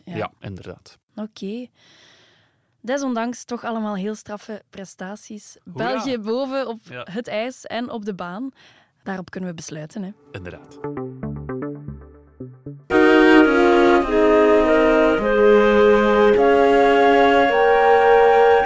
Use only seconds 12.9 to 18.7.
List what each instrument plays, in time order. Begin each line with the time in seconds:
12.90 cello D#4, horn F#4, clarinet A#4, flute D#5
13.45 cello C#4, horn F4
14.02 cello C4, horn D#4, clarinet G#4
14.65 clarinet A#4
15.18 cello G#3, horn G#4, clarinet C5
16.36 cello C#4, clarinet C#5, flute F5
17.48 cello A#3, horn A#4, flute G5